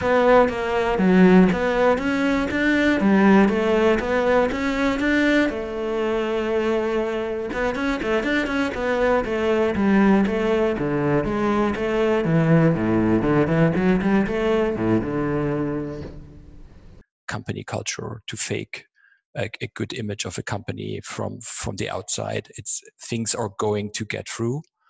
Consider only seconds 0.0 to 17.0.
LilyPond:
\new Staff \with { instrumentName = "cello" } { \time 4/4 \tempo 4 = 120 b4 ais4 fis4 b4 | cis'4 d'4 g4 a4 | b4 cis'4 d'4 a4~ | a2. b8 cis'8 |
a8 d'8 cis'8 b4 a4 g8~ | g8 a4 d4 gis4 a8~ | a8 e4 a,4 d8 e8 fis8 | g8 a4 a,8 d2 | }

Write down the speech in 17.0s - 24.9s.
company culture, to fake a, a, good image of a company from from the outside. It's things are going to get through